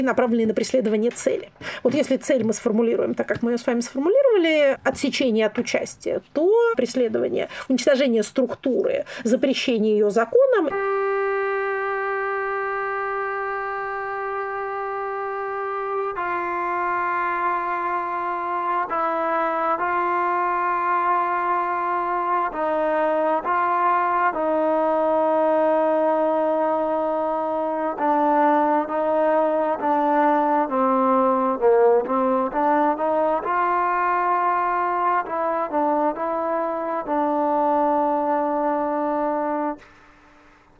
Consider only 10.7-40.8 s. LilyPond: \new Staff \with { instrumentName = "trombone" } { \time 4/4 \tempo 4 = 66 g'1~ | g'2 f'2~ | f'4 e'4 f'2~ | f'4 dis'4 f'4 dis'4~ |
dis'2. d'4 | dis'4 d'4 c'4 ais8 c'8 | d'8 dis'8 f'2 e'8 d'8 | e'4 d'2. | }